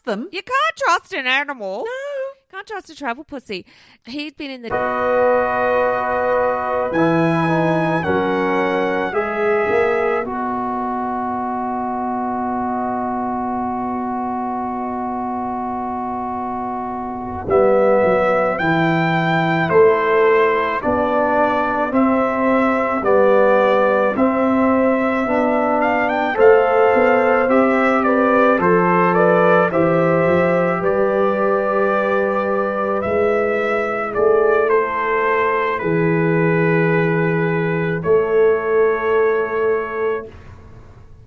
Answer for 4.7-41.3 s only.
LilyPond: <<
  \new Staff \with { instrumentName = "trumpet" } { \time 4/4 \tempo 4 = 54 dis''2 gis''4 fis''4 | e''4 dis''2.~ | dis''2.~ dis''8 e''8~ | e''8 g''4 c''4 d''4 e''8~ |
e''8 d''4 e''4. f''16 g''16 f''8~ | f''8 e''8 d''8 c''8 d''8 e''4 d''8~ | d''4. e''4 d''8 c''4 | b'2 cis''2 | }
  \new Staff \with { instrumentName = "horn" } { \time 4/4 b'2. ais'4 | b'1~ | b'1~ | b'4. a'4 g'4.~ |
g'2.~ g'8 c''8~ | c''4 b'8 a'8 b'8 c''4 b'8~ | b'2~ b'8 gis'8 a'4 | gis'2 a'2 | }
  \new Staff \with { instrumentName = "trombone" } { \time 4/4 fis'2 e'8 dis'8 cis'4 | gis'4 fis'2.~ | fis'2.~ fis'8 b8~ | b8 e'2 d'4 c'8~ |
c'8 b4 c'4 d'4 a'8~ | a'8 g'4 a'4 g'4.~ | g'4. e'2~ e'8~ | e'1 | }
  \new Staff \with { instrumentName = "tuba" } { \time 4/4 b2 e4 fis4 | gis8 ais8 b2.~ | b2.~ b8 g8 | fis8 e4 a4 b4 c'8~ |
c'8 g4 c'4 b4 a8 | b8 c'4 f4 e8 f8 g8~ | g4. gis4 a4. | e2 a2 | }
>>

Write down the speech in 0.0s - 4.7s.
them. You can't trust an animal. No. Can't trust a travel pussy. He'd been in the